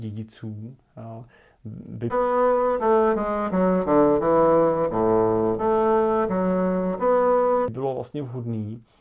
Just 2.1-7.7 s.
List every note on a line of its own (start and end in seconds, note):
2.10 2.79 B3
2.80 3.15 A3
3.15 3.50 G#3
3.51 3.85 F#3
3.85 4.19 D3
4.19 4.89 E3
4.90 5.58 A2
5.58 6.27 A3
6.28 6.98 F#3
6.98 7.68 B3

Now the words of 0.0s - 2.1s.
dědiců by